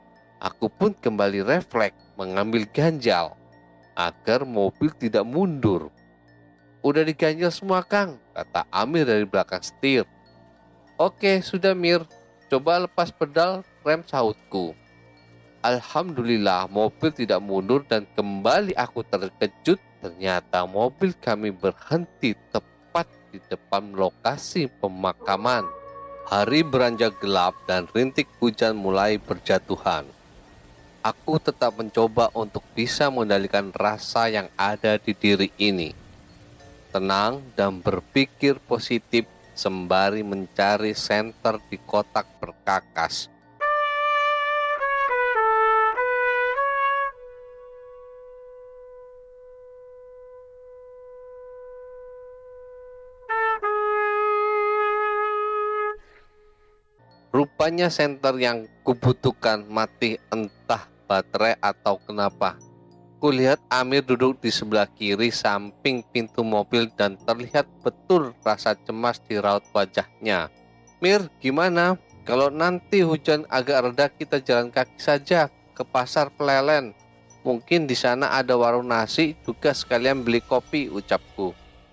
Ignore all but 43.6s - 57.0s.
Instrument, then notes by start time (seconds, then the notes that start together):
trumpet
43.60 D5
44.79 C#5
45.09 B4
45.35 A4
45.96 B4
46.54 C#5
47.11 B4
53.28 A4
53.62 G#4